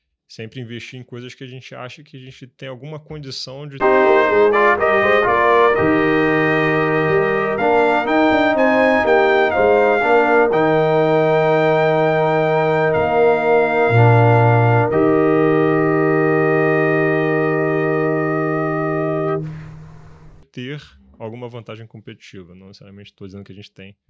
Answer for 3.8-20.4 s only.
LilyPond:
<<
  \new Staff \with { instrumentName = "trumpet" } { \time 4/4 \tempo 4 = 123 c''4. d''8 dis''4 d''4 | dis''2.~ dis''8. f''16~ | f''8. g''4 gis''4 g''4 f''16~ | f''4.~ f''16 g''2~ g''16~ |
g''2~ g''8. f''4~ f''16~ | f''2~ f''8. dis''4~ dis''16~ | dis''1~ | dis''1 | }
  \new Staff \with { instrumentName = "horn" } { \time 4/4 g'4 gis'4 ais'8 c''8 ais'4~ | ais'1~ | ais'4.~ ais'16 c''4 g'4 c''16~ | c''8. ais'2.~ ais'16~ |
ais'1~ | ais'1~ | ais'1~ | ais'1 | }
  \new Staff \with { instrumentName = "trombone" } { \time 4/4 dis'4. f'8 g'4 f'4 | g'2.~ g'8. d'16~ | d'8. dis'2.~ dis'16~ | dis'8. d'4 dis'2~ dis'16~ |
dis'1~ | dis'8. d'2 g'4~ g'16~ | g'1~ | g'1 | }
  \new Staff \with { instrumentName = "tuba" } { \time 4/4 c'8 ais8 gis4 g8 gis8 ais4 | dis2~ dis8. g4 ais16~ | ais8. dis'8 d'8 c'4 ais4 gis16~ | gis8. ais4 dis2~ dis16~ |
dis2~ dis8. ais4~ ais16~ | ais8. ais,2 dis4~ dis16~ | dis1~ | dis1 | }
>>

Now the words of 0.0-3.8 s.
sempre investir em coisas que a gente acha que a gente tem alguma condição de